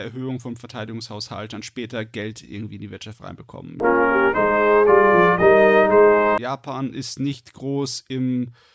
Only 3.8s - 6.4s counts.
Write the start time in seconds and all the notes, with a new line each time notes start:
3.80 A#3 C#4 F4 A#4
4.11 G4
4.33 G#3 D#4 G#4 C5
4.86 G3 F4 D5
5.13 F3
5.37 G3 D#4 A#4 D#5
5.86 G#3 G#4 C5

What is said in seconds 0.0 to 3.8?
Erhöhung vom Verteidigungshaushalt dann später Geld irgendwie in die Wirtschaft reinbekommen.